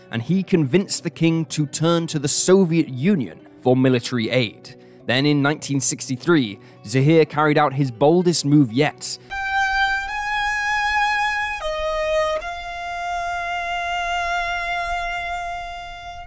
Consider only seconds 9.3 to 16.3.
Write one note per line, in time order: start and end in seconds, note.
9.30 10.07 G5
10.07 11.60 G#5
11.60 12.38 D#5
12.41 16.26 F5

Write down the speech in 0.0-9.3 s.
and he convinced the king to turn to the Soviet Union for military aid. Then in 1963, Zahir carried out his boldest move yet